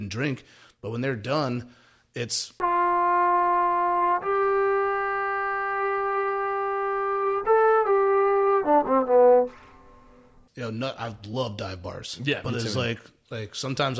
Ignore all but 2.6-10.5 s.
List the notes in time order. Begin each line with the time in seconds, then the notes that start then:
2.60 F4
4.22 G4
7.46 A4
7.86 G4
8.64 D4
8.86 C4
9.06 B3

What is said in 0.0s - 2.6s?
and drink, but when they're done, it's